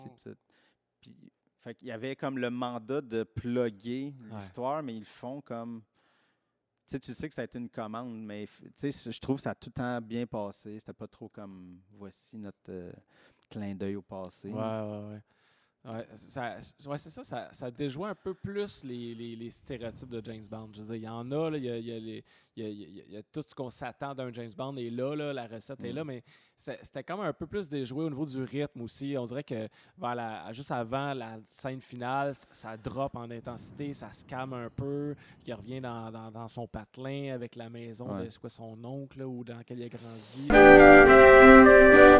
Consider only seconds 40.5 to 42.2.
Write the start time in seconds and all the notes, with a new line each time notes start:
40.50 B3 D4 G4 G5
40.79 F5
41.05 C4 E5
41.64 D5
41.92 B3 D4